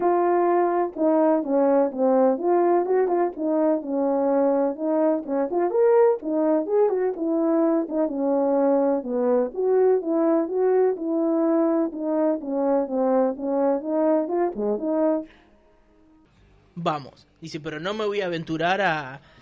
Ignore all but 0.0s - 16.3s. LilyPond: \new Staff \with { instrumentName = "horn" } { \time 4/4 \tempo 4 = 126 f'2 dis'4 cis'4 | c'4 f'4 fis'8 f'8 dis'4 | cis'2 dis'4 cis'8 f'8 | ais'4 dis'4 gis'8 fis'8 e'4~ |
e'8 dis'8 cis'2 b4 | fis'4 e'4 fis'4 e'4~ | e'4 dis'4 cis'4 c'4 | cis'4 dis'4 f'8 gis8 dis'4 | }